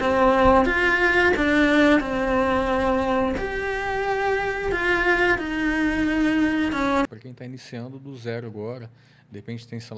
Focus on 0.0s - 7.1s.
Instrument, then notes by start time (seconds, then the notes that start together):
cello
0.00 C4
0.65 F4
1.36 D4
1.99 C4
3.37 G4
4.72 F4
5.37 D#4
6.72 C#4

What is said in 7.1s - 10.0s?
Para quem está iniciando do zero agora, de repente tem,